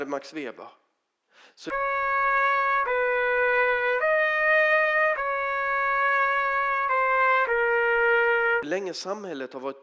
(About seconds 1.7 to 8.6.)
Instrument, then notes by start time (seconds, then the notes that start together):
trumpet
1.70 C#5
2.86 B4
4.00 D#5
5.16 C#5
6.89 C5
7.47 A#4